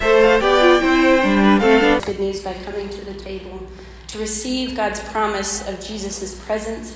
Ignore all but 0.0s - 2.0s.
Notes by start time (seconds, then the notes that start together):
0.00 A3 A4 C5 E5
0.22 F5
0.40 B3 G4 D5 G5
0.61 F4
0.79 C4 E4 C5
1.22 G3 D4
1.44 B4
1.58 A3 C4 A4 F5
1.80 B3 D4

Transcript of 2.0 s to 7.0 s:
good news by coming to the table to receive God's promise of Jesus' presence